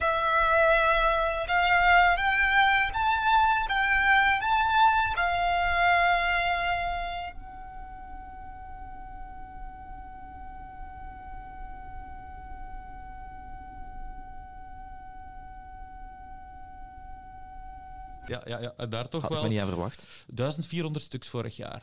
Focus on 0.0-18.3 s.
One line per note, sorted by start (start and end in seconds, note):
0.00 1.47 E5
1.47 2.17 F5
2.17 2.90 G5
2.93 3.67 A5
3.68 4.40 G5
4.40 5.14 A5
5.16 7.32 F5
7.32 18.28 F#5